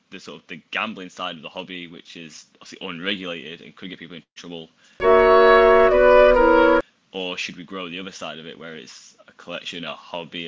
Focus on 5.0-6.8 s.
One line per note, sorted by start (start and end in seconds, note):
5.00 5.90 A#3
5.00 6.36 F#4
5.00 5.91 C#5
5.00 5.89 E5
5.89 6.80 B3
5.89 6.34 B4
5.89 6.34 D5
6.34 6.81 E4
6.34 6.80 A#4
6.34 6.81 C#5